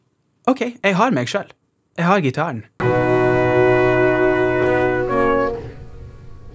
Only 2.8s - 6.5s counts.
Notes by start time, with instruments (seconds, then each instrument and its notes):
2.80 double bass B2, horn D#4, viola F#4, trumpet B4
4.65 double bass B3
5.07 double bass A#3, horn C#4, trumpet C#5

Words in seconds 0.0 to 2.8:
OK, jeg har meg sjøl. Jeg har gitaren.